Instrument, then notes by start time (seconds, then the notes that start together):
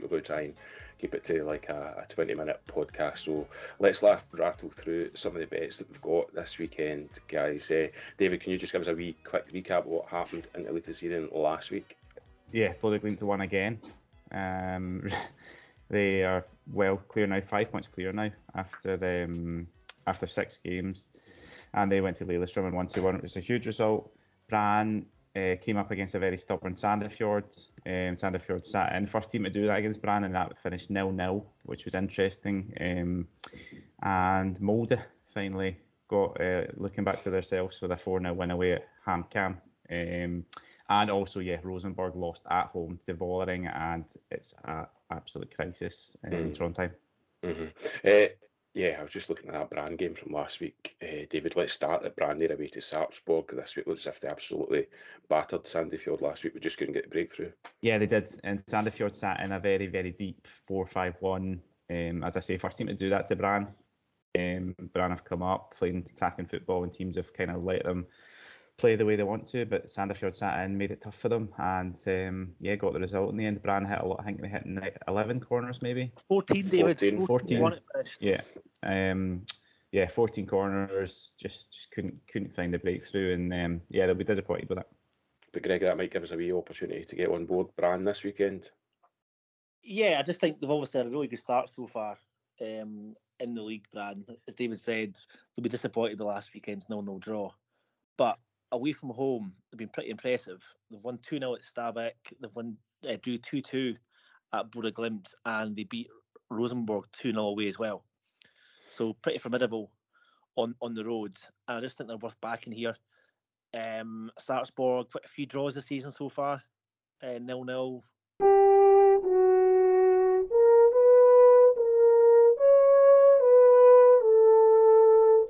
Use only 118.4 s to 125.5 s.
horn
118.40 G4
119.23 F#4
120.50 A#4
120.92 B4
121.76 A#4
122.57 C#5
123.40 B4
124.21 A4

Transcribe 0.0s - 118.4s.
We're going to try and keep it to like a, a 20 minute podcast. So let's la- rattle through some of the bets that we've got this weekend, guys. Uh, David, can you just give us a wee quick recap of what happened in the Eliteserien last week? Yeah, Bodø to one again. Um, they are well clear now, five points clear now after um, after six games, and they went to Lillestrøm and won two one. It was a huge result. Brann uh, came up against a very stubborn Sandefjord. Um, Sandefjord sat in first team to do that against Brann, and that finished nil nil, which was interesting. Um, and Molde finally got uh, looking back to themselves with a 4 0 win away at HamKam. Um, and also, yeah, Rosenborg lost at home to Vålerenga, and it's an absolute crisis in Mm. Trondheim. Mm-hmm. Uh, yeah, I was just looking at that Brann game from last week. Uh, David, let's start at Brann there away to Sarpsborg. This week looks as if they absolutely battered Sandefjord last week. We just couldn't get a breakthrough. Yeah, they did. And Sandefjord sat in a very, very deep 4 5 1. Um, as I say, first team to do that to Brann. Um, Brann have come up playing attacking football, and teams have kind of let them play the way they want to. But Sandefjord sat in, made it tough for them, and um, yeah, got the result in the end. Brann hit a lot. I think they hit 11 corners, maybe. 14, David. 14. 14. Won it finished. Yeah, um, yeah, 14 corners. Just just couldn't couldn't find the breakthrough, and um, yeah, they'll be disappointed with that. But Greg, that might give us a wee opportunity to get on board Brann this weekend. Yeah, I just think they've obviously had a really good start so far um, in the league, Brann. As David said, they'll be disappointed the last weekend's no-no draw. But away from home, they've been pretty impressive. They've won 2 0 at Stabæk, they've won uh, drew 2 2 at Bodø Glimt, and they beat Rosenborg 2 0 away as well. So pretty formidable on, on the road. And I just think they're worth backing here. Um, Sarpsborg, quite a few draws this season so far. Uh, nil nil,